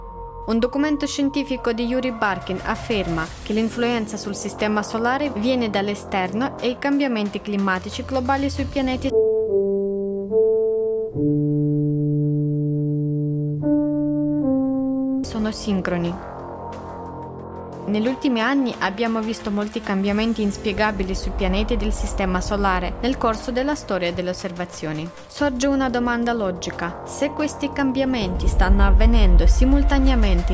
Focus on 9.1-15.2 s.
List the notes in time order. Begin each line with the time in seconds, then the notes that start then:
9.10 A3
9.47 G3
10.29 A3
11.15 D3
13.62 D4
14.41 C4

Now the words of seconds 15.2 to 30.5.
sono sincroni. Negli ultimi anni abbiamo visto molti cambiamenti inspiegabili sui pianeti del Sistema Solare nel corso della storia delle osservazioni. Sorge una domanda logica. Se questi cambiamenti stanno avvenendo simultaneamente